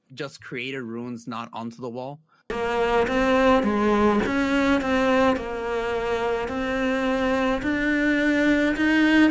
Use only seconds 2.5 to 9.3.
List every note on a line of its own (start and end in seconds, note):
2.50 3.07 A#3
3.07 3.63 C4
3.63 4.19 G#3
4.25 4.81 C#4
4.81 5.36 C4
5.36 6.48 A#3
6.48 7.61 C4
7.62 8.75 D4
8.76 9.30 D#4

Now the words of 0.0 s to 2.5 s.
just created runes not onto the wall,